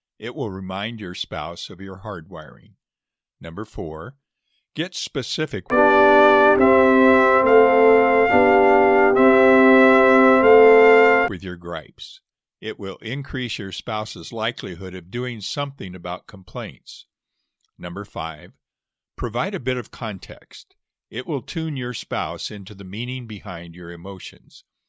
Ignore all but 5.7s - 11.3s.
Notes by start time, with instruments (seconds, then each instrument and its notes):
5.70 tuba B3, trombone D4, horn G4, trumpet D5
6.57 tuba C4, trombone C4, trumpet E5
7.42 tuba A3, horn A4, trumpet F5
8.29 tuba B3, trombone D4, horn G4
9.14 trombone C4, tuba C4, trumpet E5
10.41 tuba A3, horn A4, trumpet F5